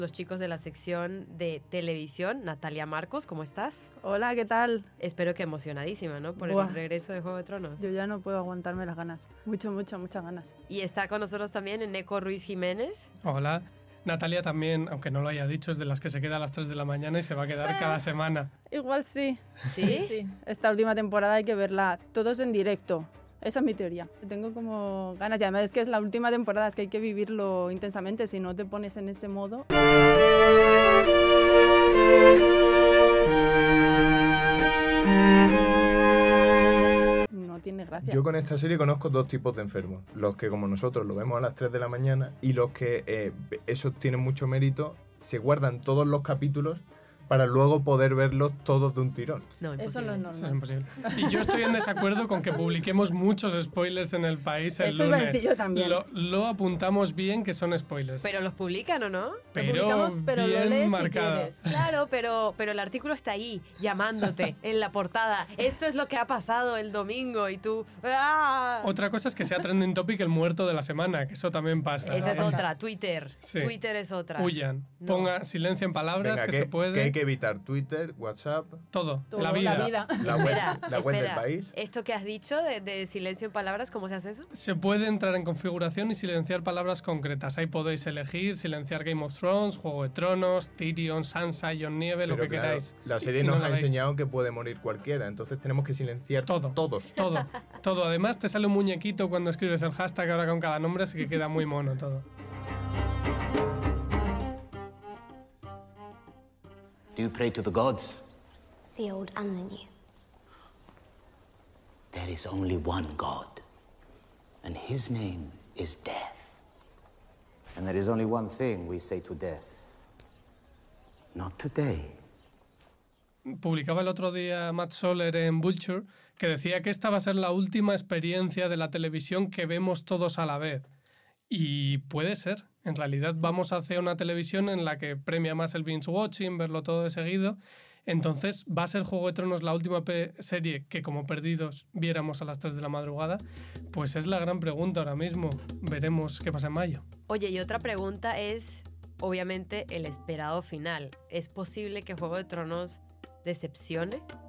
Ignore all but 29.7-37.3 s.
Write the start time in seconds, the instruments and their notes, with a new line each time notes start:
29.70 cello D3, viola A4, violin D5 F5
30.17 cello A3, violin E5
30.59 violin C#5
30.82 viola G4
31.04 cello A#3, viola F4, violin D5
31.49 violin A#4
31.91 cello A3, violin C5
32.38 cello A#3, violin A#4 D5
33.25 cello D#3, viola D#4, violin G5
34.61 cello D#4
35.04 cello G3, violin A#5
35.48 cello G#3, violin C5 G#5